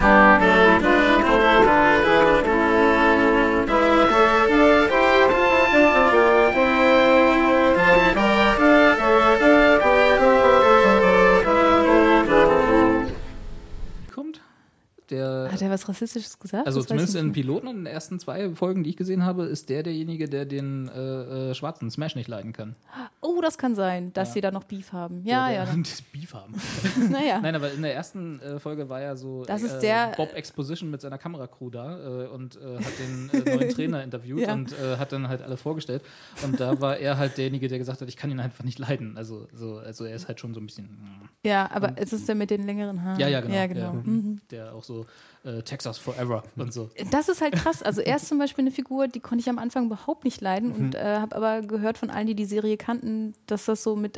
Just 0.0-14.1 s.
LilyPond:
<<
  \new Staff \with { instrumentName = "oboe" } { \time 4/4 \tempo 4 = 147 g'4 a'4 b'4 c''4 | b'2 a'2~ | a'4 e''2 f''4 | g''4 a''2 g''4~ |
g''2. a''4 | g''4 f''4 e''4 f''4 | g''4 e''2 d''4 | e''4 c''4 b'8 a'4. | }
  \new Staff \with { instrumentName = "saxophone" } { \time 4/4 d'4. e'8 f'8 e'4 a'8~ | a'4 gis'4 e'2~ | e'4 b'4 cis''4 d''4 | c''2 d''2 |
c''1 | d''2 cis''4 d''4~ | d''4 c''2. | b'4. a'8 gis'4 e'4 | }
  \new Staff \with { instrumentName = "cello" } { \time 4/4 b4 a4 d'4 c'8 e'8 | f'4 e'8 d'8 cis'2~ | cis'4 e'4 a'2 | g'4 f'2. |
e'2. f'8 e'8 | ais'4 a'2. | g'2 a'2 | e'2 d'8 c'4. | }
  \new Staff \with { instrumentName = "bassoon" } { \time 4/4 g4 fis4 gis4 a4 | d4 e4 a2~ | a4 gis4 a4 d'4 | e'4 f'8 e'8 d'8 c'8 ais4 |
c'2. f4 | g4 d'4 a4 d'4 | b4 c'8 b8 a8 g8 fis4 | gis4 a4 e4 a,4 | }
>>